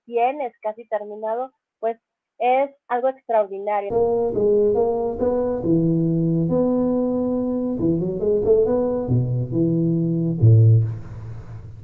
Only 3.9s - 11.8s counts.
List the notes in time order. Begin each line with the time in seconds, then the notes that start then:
3.90 A#3
4.34 G#3
4.74 A#3
5.19 B3
5.63 E3
6.48 B3
7.79 E3
7.99 F#3
8.19 G#3
8.44 A3
8.65 B3
9.08 B2
9.51 E3
10.40 A2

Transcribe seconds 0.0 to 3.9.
tienes casi terminado, pues es algo extraordinario.